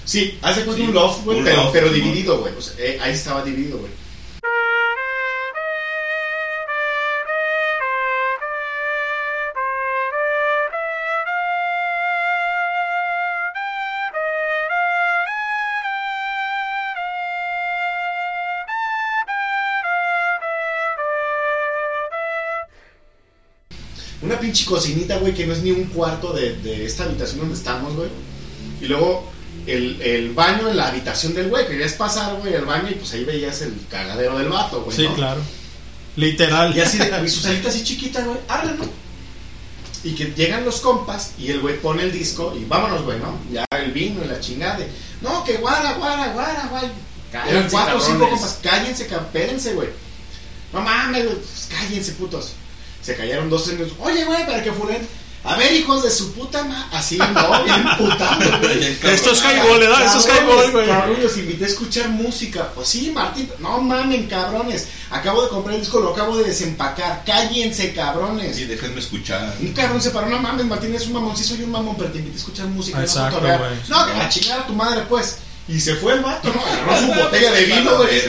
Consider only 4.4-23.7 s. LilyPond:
\new Staff \with { instrumentName = "trumpet" } { \time 4/4 \tempo 4 = 105 ais'4 c''4 dis''2 | d''4 dis''4 c''4 d''4~ | d''4 c''4 d''4 e''4 | f''1 |
g''4 dis''4 f''4 gis''4 | g''2 f''2~ | f''4 a''4 g''4 f''4 | e''4 d''2 e''4 | }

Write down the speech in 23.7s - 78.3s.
Una pinche cocinita, güey, que no es ni un cuarto de, de esta habitación donde estamos, güey. Y luego el, el baño en la habitación del güey. Querías pasar, güey, al baño y pues ahí veías el cagadero del vato, güey. Sí, ¿no? claro. Literal. Y así de, y su salita así chiquita, güey, arre, ¿no? Y que llegan los compas y el güey pone el disco y vámonos, güey, ¿no? Ya el vino y la chingada. de, No, que guara, guara, guara, güey. Eran cuatro o cinco compas. Cállense, espérense, güey. No mames, güey. Pues, cállense, putos. Se callaron dos tres minutos. Oye, güey, para que furen. A ver, hijos de su puta ma... Así, ¿no? Bien putando, güey. Esto es highball, ¿verdad? Esto es highball, güey. Cabrón, los invité a escuchar música. Pues sí, Martín. No mamen, cabrones. Acabo de comprar el disco, lo acabo de desempacar. Cállense, cabrones. Sí, déjenme escuchar. Un cabrón se paró, no mames, Martín es un mamón, sí soy un mamón, pero te invité a escuchar música. Exacto, no, güey. no, que la chingada a tu madre, pues. Y se fue el vato, ¿no? Agarró su botella de vino, güey.